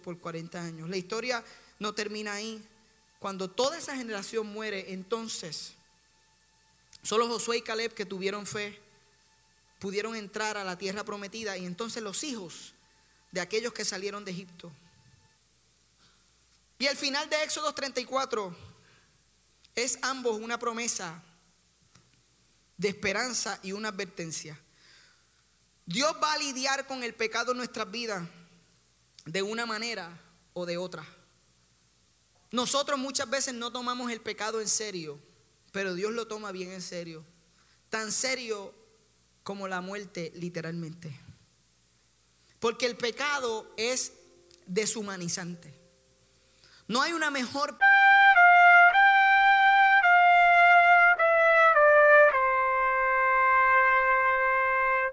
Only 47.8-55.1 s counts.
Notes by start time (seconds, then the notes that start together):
47.80 G5
48.35 F5
48.92 G5
50.02 F5
51.18 E5
51.74 D5
52.31 C5